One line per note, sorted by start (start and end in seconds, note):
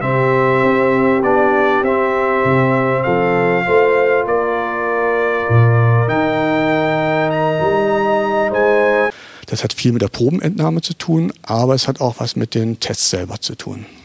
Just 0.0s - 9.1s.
0.00 0.62 C3
0.00 1.22 C4
0.00 3.04 G4
0.00 1.21 E5
0.63 1.23 C4
1.23 1.81 B3
1.23 1.84 D4
1.23 1.83 D5
1.81 2.42 C4
1.81 3.65 C4
1.81 3.03 E5
2.44 3.05 C3
3.03 3.66 F3
3.03 3.64 A4
3.03 4.24 F5
3.65 4.25 A3
3.65 6.07 F4
3.65 4.26 C5
4.25 5.46 A#3
4.25 7.89 A#4
4.25 6.08 D5
5.48 6.07 A#2
6.07 7.59 D#3
6.07 9.10 D#4
6.07 7.29 G5
7.30 8.52 A#5
7.59 8.50 G3
7.89 8.50 D#5
8.50 9.10 G#3
8.50 9.10 C5
8.50 9.10 G#5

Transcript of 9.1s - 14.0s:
Das hat viel mit der Probenentnahme zu tun, aber es hat auch was mit den Tests selber zu tun.